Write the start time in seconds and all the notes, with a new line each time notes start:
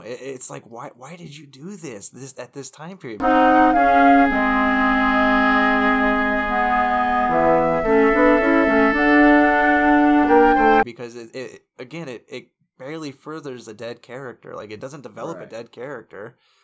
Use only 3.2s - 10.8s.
3.20 C4 D#4 F#5
3.72 C#4 G#4 F5
4.28 G#3 C4 D#5
6.47 B3
7.28 E3 E5
7.83 A3 C#4 A4
8.12 B3 D4
8.39 C#4 E4
8.66 A3 C#4
8.92 D4 F#5
10.27 A#3 A#4 G5
10.55 A3 C5